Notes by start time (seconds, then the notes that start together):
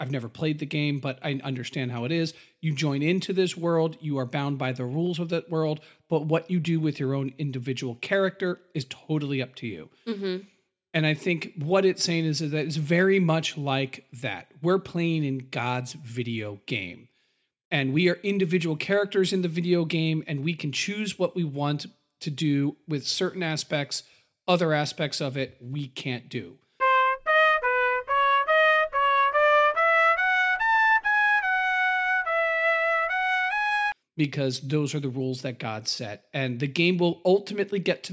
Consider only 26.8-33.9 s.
26.80 C5
27.26 D#5
27.62 B4
28.07 C#5
28.46 D#5
28.92 C#5
29.33 D5
29.75 E5
30.16 F#5
30.59 A5
31.03 G#5
31.42 F#5
32.25 E5
33.09 F#5
33.50 G#5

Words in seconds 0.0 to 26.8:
I've never played the game, but I understand how it is. You join into this world, you are bound by the rules of that world, but what you do with your own individual character is totally up to you. Mm-hmm. And I think what it's saying is that it's very much like that. We're playing in God's video game and we are individual characters in the video game and we can choose what we want to do with certain aspects other aspects of it we can't do